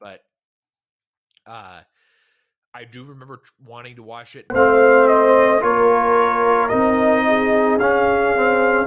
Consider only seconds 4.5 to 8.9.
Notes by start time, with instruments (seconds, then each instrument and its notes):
4.50 tuba A3, trombone C4, horn C5, trumpet F5
5.07 trumpet D#5
5.60 tuba A#3, trombone F4, horn A#4, trumpet C#5
6.68 tuba C4, trombone D#4, trumpet D#5
7.27 horn G#4
7.77 tuba C#4, trombone C#4, trumpet F5
8.35 trombone C4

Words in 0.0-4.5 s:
But, uh, I do remember wanting to watch it.